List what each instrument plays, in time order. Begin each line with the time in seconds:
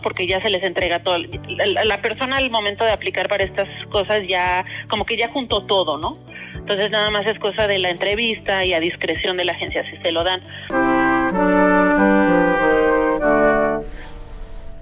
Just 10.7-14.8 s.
10.70 bassoon C3, clarinet E4, oboe G4, flute C5
11.30 bassoon F#3, clarinet D4, oboe A4, flute D5
11.97 bassoon G3, oboe G4, flute B4
12.26 bassoon F3
12.57 bassoon D#3, clarinet D#4, flute C5
13.18 bassoon D3, clarinet A3, oboe F#4, flute D5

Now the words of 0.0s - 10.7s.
Porque ya se les entrega todo. La, la persona al momento de aplicar para estas cosas ya, como que ya juntó todo, ¿no? Entonces nada más es cosa de la entrevista y a discreción de la agencia si se lo dan.